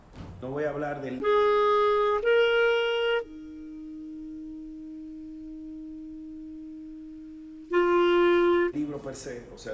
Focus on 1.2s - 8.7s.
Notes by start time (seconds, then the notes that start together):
1.20 G#4
2.22 A#4
3.22 D#4
7.70 F4